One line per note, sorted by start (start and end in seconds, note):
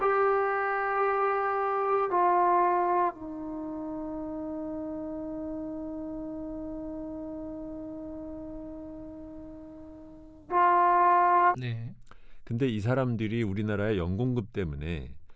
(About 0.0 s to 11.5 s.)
0.00 2.10 G4
2.10 3.14 F4
3.14 10.50 D#4
10.50 11.55 F4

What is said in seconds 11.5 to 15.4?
네, 근데 이 사람들이 우리나라의 연공급 때문에